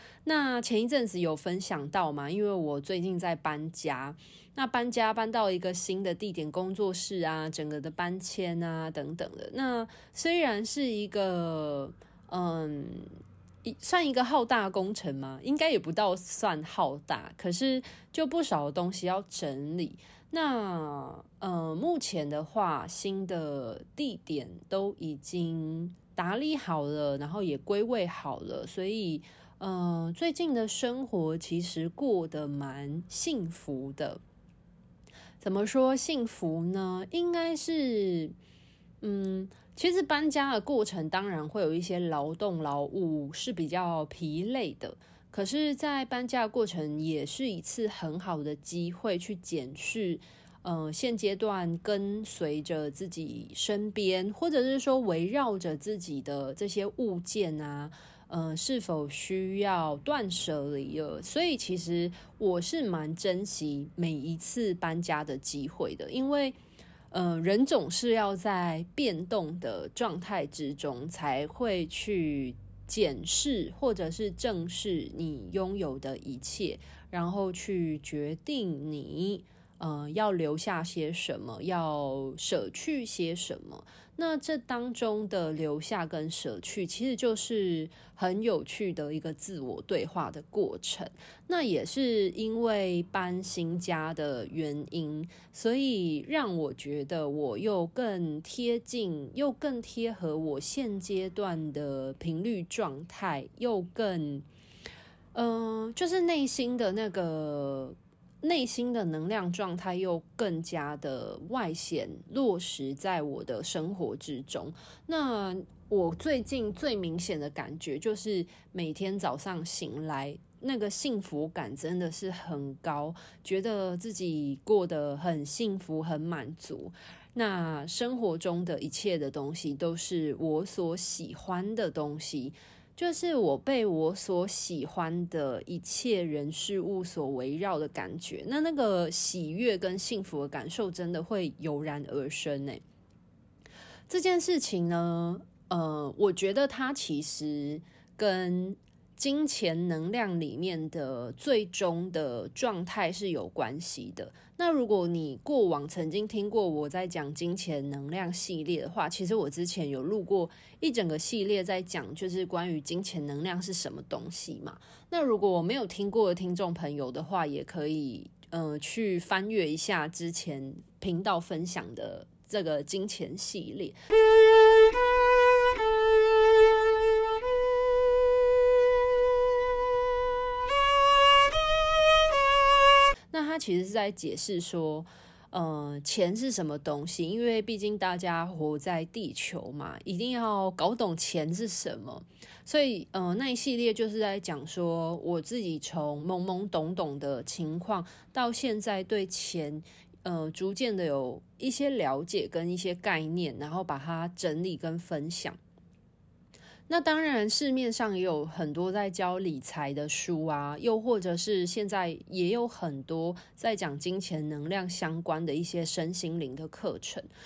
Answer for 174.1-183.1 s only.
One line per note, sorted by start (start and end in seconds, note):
174.10 174.92 A4
174.93 175.75 B4
175.77 177.41 A4
177.41 180.68 B4
180.68 181.50 C#5
181.52 182.32 D#5
182.32 183.14 C#5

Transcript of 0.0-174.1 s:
那前一阵子有分享到嘛，因为我最近在搬家，那搬家搬到一个新的地点工作室啊，整个的搬迁啊等等的。那虽然是一个嗯。算一个浩大工程吗？应该也不到算浩大，可是就不少的东西要整理。那呃，目前的话，新的地点都已经打理好了，然后也归位好了，所以呃，最近的生活其实过得蛮幸福的。怎么说幸福呢？应该是。嗯，其实搬家的过程当然会有一些劳动劳务是比较疲累的，可是，在搬家的过程也是一次很好的机会去检视，呃，现阶段跟随着自己身边，或者是说围绕着自己的这些物件啊，呃，是否需要断舍离了？所以，其实我是蛮珍惜每一次搬家的机会的，因为。呃，人总是要在变动的状态之中，才会去检视或者是正视你拥有的一切，然后去决定你。呃，要留下些什么，要舍去些什么？那这当中的留下跟舍去，其实就是很有趣的一个自我对话的过程。那也是因为搬新家的原因，所以让我觉得我又更贴近，又更贴合我现阶段的频率状态，又更，嗯、就是内心的那个。内心的能量状态又更加的外显落实在我的生活之中。那我最近最明显的感觉就是每天早上醒来，那个幸福感真的是很高，觉得自己过得很幸福、很满足。那生活中的一切的东西都是我所喜欢的东西。就是我被我所喜欢的一切人事物所围绕的感觉，那那个喜悦跟幸福的感受真的会油然而生呢。这件事情呢，呃，我觉得它其实跟。金钱能量里面的最终的状态是有关系的。那如果你过往曾经听过我在讲金钱能量系列的话，其实我之前有录过一整个系列在讲，就是关于金钱能量是什么东西嘛。那如果我没有听过的听众朋友的话，也可以呃去翻阅一下之前频道分享的这个金钱系列。